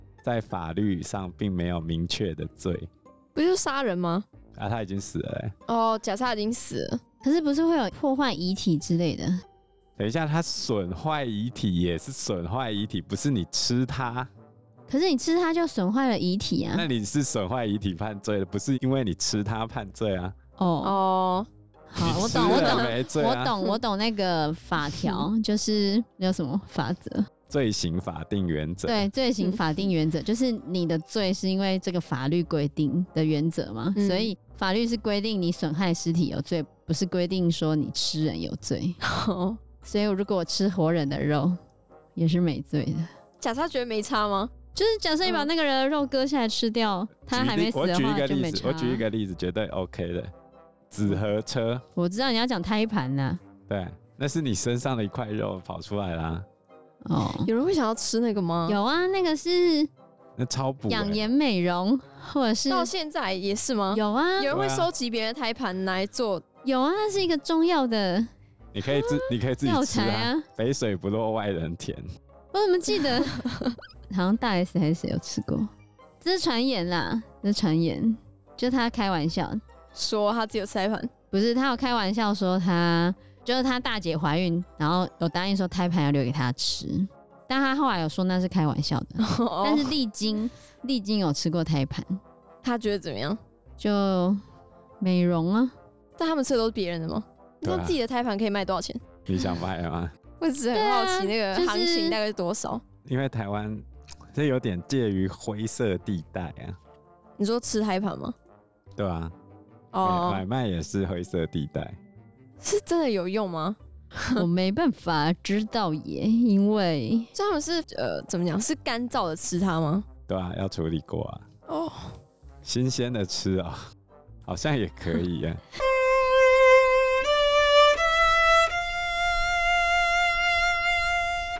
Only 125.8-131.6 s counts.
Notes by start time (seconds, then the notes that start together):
125.80 C5
127.24 D5
127.97 E5
128.69 F5